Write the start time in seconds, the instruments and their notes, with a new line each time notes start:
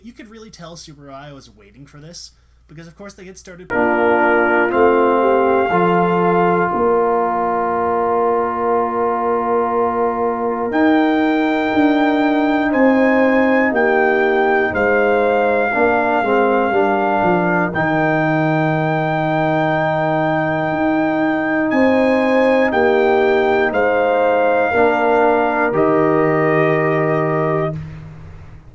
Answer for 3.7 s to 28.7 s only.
3.70 tuba A#3, trombone D4, horn F4, trumpet A#4
4.69 tuba A3, trombone C4, trumpet F5
5.20 horn G4
5.69 tuba F3, trombone F4, horn A4
6.71 tuba A#3, horn A#4, trumpet D5
10.70 tuba D#4, trombone D#4, trumpet G5
11.73 tuba D4
12.70 tuba C4, horn C5, trumpet G#5
13.71 tuba A#3, horn G4, trumpet G5
14.71 tuba G#3, horn C5, trumpet F5
15.70 tuba A#3, trombone D4, horn A#4
16.22 tuba G#3, trombone C4
16.70 tuba G3, trombone D4
17.23 tuba F3
17.73 tuba D#3, trombone D#4, trumpet G5
20.72 tuba D#4
21.70 tuba C4, horn C5, trumpet G#5
22.71 tuba A#3, horn G4, trumpet G5
23.71 tuba G#3, horn C5, trumpet F5
24.71 tuba A#3, trombone D4, horn A#4
25.72 tuba D#3, trombone G4, trumpet D#5